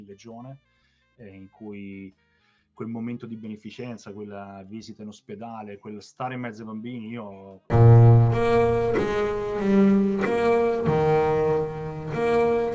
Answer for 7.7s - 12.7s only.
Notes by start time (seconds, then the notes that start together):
7.70 A#2
8.32 A#3
8.97 G#3
9.59 G3
10.24 A#3
10.86 D#3
12.13 A#3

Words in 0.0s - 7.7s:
in legione, eh, in cui quel momento di beneficenza, quella visita in ospedale, quel stare in mezzo ai bambini, io